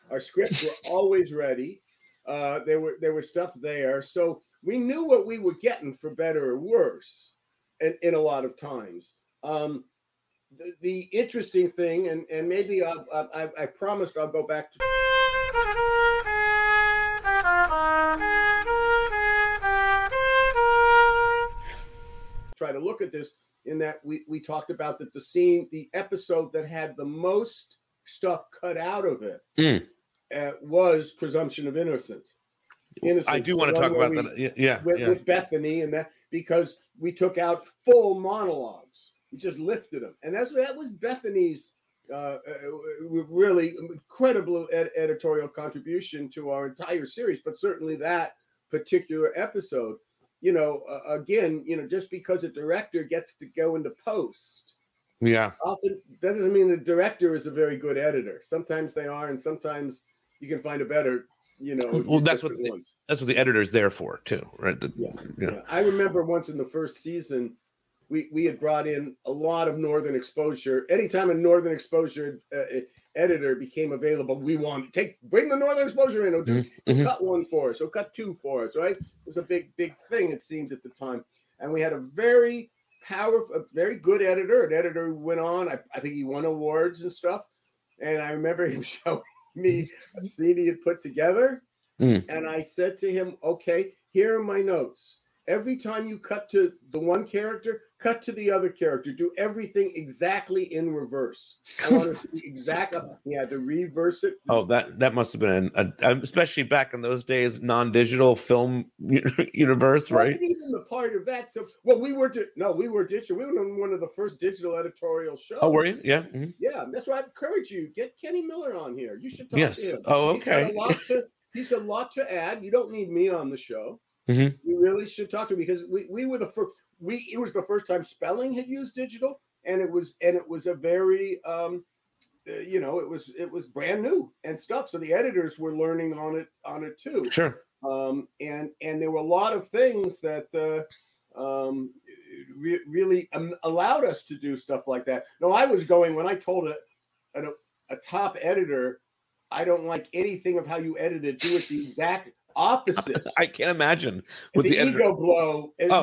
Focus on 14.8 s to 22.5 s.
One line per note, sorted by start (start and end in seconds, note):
14.80 15.52 C5
15.53 15.64 A#4
15.64 15.74 G#4
15.74 16.22 A#4
16.24 17.20 G#4
17.23 17.43 G4
17.43 17.67 F4
17.69 18.17 D#4
18.19 18.65 G#4
18.65 19.10 A#4
19.10 19.58 G#4
19.61 20.09 G4
20.11 20.54 C5
20.54 21.50 A#4